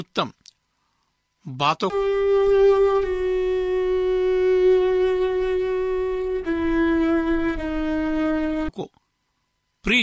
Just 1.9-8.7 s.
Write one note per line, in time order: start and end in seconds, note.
1.90 3.03 G4
3.03 6.42 F#4
6.45 7.57 E4
7.57 8.69 D#4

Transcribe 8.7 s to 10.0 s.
को प्रिय